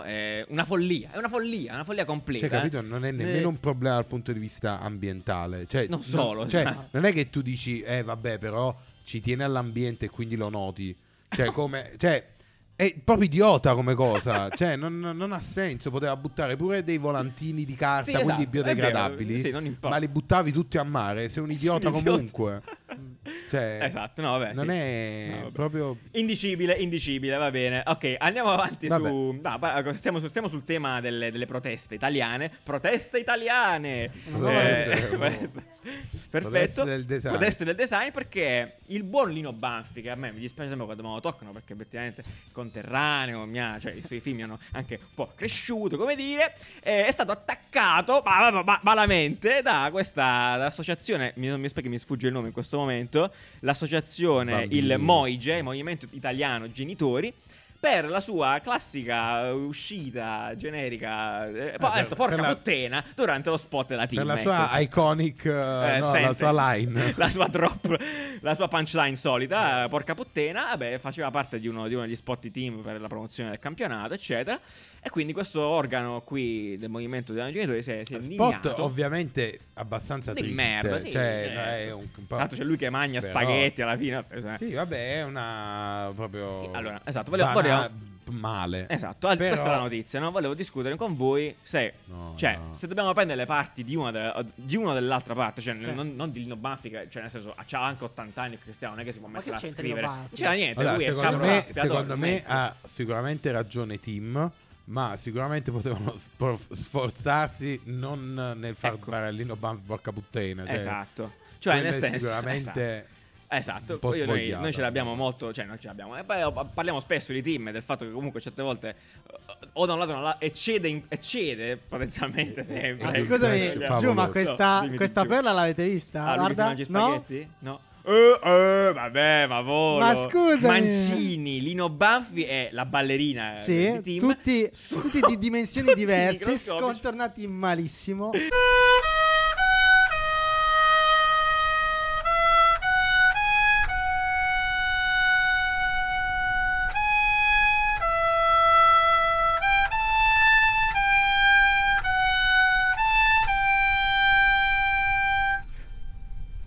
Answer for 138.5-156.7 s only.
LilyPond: \new Staff \with { instrumentName = "oboe" } { \time 4/4 \tempo 4 = 112 b'4 dis''4 fis''4 dis''4~ | dis''2. e''4 | fis''4 gis''4 fis''2~ | fis''2.~ fis''8. gis''16~ |
gis''4.~ gis''16 e''2~ e''16~ | e''8. g''8 a''2 g''8.~ | g''4~ g''16 fis''4.~ fis''16 a''4 | g''1 | }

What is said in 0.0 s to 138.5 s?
È una follia. È una follia. Una follia completa. Cioè, capito? Non è nemmeno Eh, un problema dal punto di vista ambientale. Cioè, Non no- solo, cioè, cioè. non è che tu dici, eh, vabbè, però ci tiene all'ambiente e quindi lo noti. Cioè, come. Cioè, è proprio idiota come cosa. cioè, non, non ha senso. Poteva buttare pure dei volantini di carta, Sì, quindi esatto, è biodegradabili. vero, sì, non ma li buttavi tutti a mare. Sei un idiota Sei un idiota. Cioè, Esatto, no, vabbè. non sì. è No, vabbè. proprio. Indicibile, indicibile, va bene. Ok, andiamo avanti Vabbè. su. No, pa- stiamo, stiamo sul tema delle, delle proteste italiane. Proteste italiane! Può oh. essere. Perfetto. Proteste del design. Proteste del design perché il buon Lino Banfi, che a me mi dispiace sempre quando me lo toccano perché effettivamente conterraneo, mi ha- cioè i suoi film hanno anche un po' cresciuto, come dire, eh, è stato attaccato ma- ma- ma- malamente da questa dall'associazione, mi, mi spiego che mi sfugge il nome in questo momento, l'associazione Bambini. il MOIGE, Movimento Italiano Genitori, per la sua classica uscita generica, eh, poi ha per- detto porca per la- puttana durante lo spot della team. Per la ecco, sua sost- iconic, eh, eh, no, la sua line. la sua drop, la sua punchline solita, eh, porca puttana, vabbè, faceva parte di uno, di uno degli spot di team per la promozione del campionato, eccetera. E quindi questo organo qui del movimento dei genitori si è, si è Spot indignato. ovviamente abbastanza Di triste. merda, sì, cioè, certo. è un, un l'altro c'è lui che mangia Però- spaghetti alla fine. eh. Sì, vabbè, è una proprio. Sì, allora, esatto, volevo- bana- volevo- male. Esatto, Però- questa è la notizia, no? Volevo discutere con voi se, No, cioè, no. se dobbiamo prendere le parti di una, delle- di una o dell'altra parte, cioè Sì. non, non di Lino Banfi, che- cioè nel senso, ha anche 80 anni Cristiano, non è che si può Ma mettere che a scrivere. Non c'era niente, Allora, lui è secondo capro me, secondo me ha sicuramente ragione Tim, ma sicuramente potevano sfor- sforzarsi non nel far Ecco. fare a Lino Banfi porca puttana. Cioè, Esatto. Cioè, nel senso Sicuramente. Esatto, po' poi noi, noi ce l'abbiamo molto, cioè noi ce l'abbiamo. E poi oh, parliamo spesso di team, del fatto che comunque certe volte eh, o da un lato o eccede, in- eccede potenzialmente sempre. Ma scusami, eh, Giù, ma No, questa, di questa perla l'avete vista? Ah, Guarda, no? No. Eh, eh, vabbè, ma volo. Ma scusami. Mancini, Lino Banfi e la ballerina Sì, di team. tutti, tutti di dimensioni Tutti diverse, scontornati malissimo